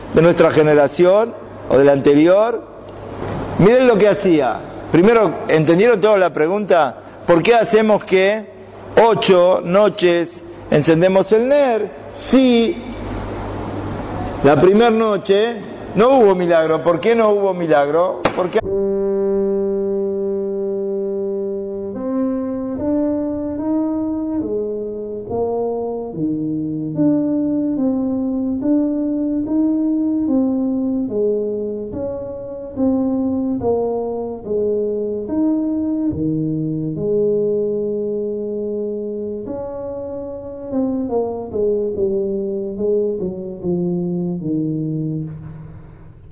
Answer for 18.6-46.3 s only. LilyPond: \new Staff \with { instrumentName = "tuba" } { \time 4/4 \tempo 4 = 72 g1 | c'4 d'4 dis'4 gis4 | ais4 dis4 d'4 c'4 | d'4 dis'4 c'4 gis4 |
cis'4 c'4 ais4 gis4 | dis'4 dis4 gis2~ | gis4 cis'4. c'8 ais8 gis8 | g4 gis8 fis8 f4 dis4 | }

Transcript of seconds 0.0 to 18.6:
de nuestra generación o de la anterior, miren lo que hacía. Primero, ¿entendieron toda la pregunta? ¿Por qué hacemos que ocho noches encendemos el NER si la primera noche no hubo milagro? ¿Por qué no hubo milagro? Porque